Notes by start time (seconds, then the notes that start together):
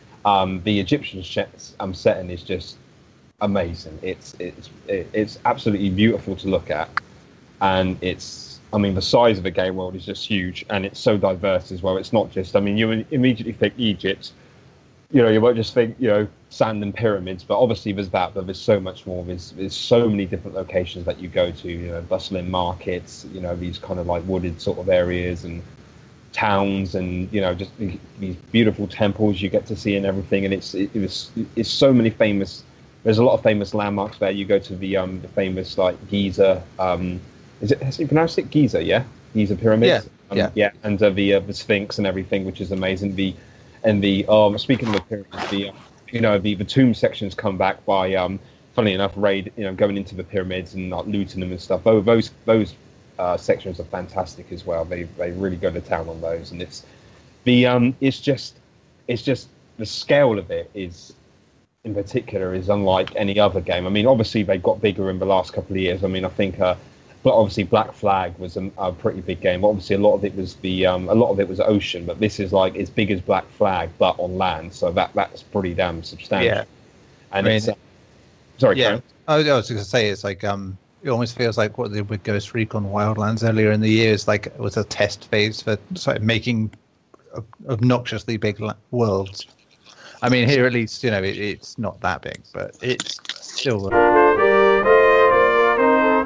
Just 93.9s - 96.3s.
93.90 A#3 D4 F4 A#4
94.11 A3 C5
94.36 G3 G4 A#4 D5
94.82 A3 F4 C5 D#5
95.30 A#3 D5
95.55 A#4
95.77 C4 D#4 C5
96.01 A4